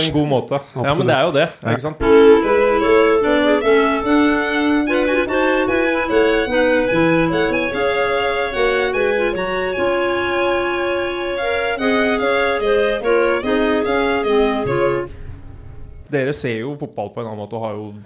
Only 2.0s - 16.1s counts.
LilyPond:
<<
  \new Staff \with { instrumentName = "violin" } { \time 4/4 \tempo 4 = 147 a'4 b'4 cis''4 d''4 | e''4 fis''2 gis''16 fis''16 gis''8 | a''4 gis''4 fis''2 | gis''4 fis''8 gis''8 f''2 |
fis''4 gis''4 ais''4 gis''4~ | gis''2. f''4 | fis''4 f''4 dis''4 cis''4 | dis''4 f''4 dis''4 cis''4 | }
  \new Staff \with { instrumentName = "clarinet" } { \time 4/4 e'2 a'4. gis'8 | a'2. b'4 | c''4 b'4 cis''4 b'4~ | b'4 cis''2.~ |
cis''4 b'4 cis''2~ | cis''1 | dis''4 cis''4 c''4 ais'4 | gis'1 | }
  \new Staff \with { instrumentName = "clarinet" } { \time 4/4 cis'4 e'2 d'4 | cis'4 d'2 f'8 fis'16 f'16 | fis'4. e'4. dis'4 | e'2 gis'2 |
fis'4. f'8 fis'4 f'4~ | f'2. ais'4 | gis'2. f'4 | dis'4 cis'4 c'4 f'4 | }
  \new Staff \with { instrumentName = "tuba" } { \time 4/4 a4 gis4 a4 b4 | a4 d'2. | dis'4 e'4 a4 b4 | e4 a8 b8 cis'2 |
ais4 gis4 fis4 cis'4~ | cis'1 | c'4 cis'4 gis4 ais4 | c'4 cis'4 gis4 cis4 | }
>>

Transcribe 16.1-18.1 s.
Dere ser jo fotball på en annen måte og har jo